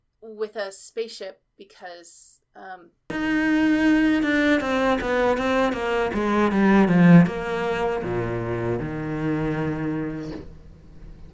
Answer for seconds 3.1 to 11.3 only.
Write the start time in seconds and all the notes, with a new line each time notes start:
3.10 D#4
4.22 D4
4.60 C4
5.01 B3
5.37 C4
5.72 A#3
6.13 G#3
6.51 G3
6.88 F3
7.26 A#3
8.03 A#2
8.79 D#3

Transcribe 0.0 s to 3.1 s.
with a spaceship because um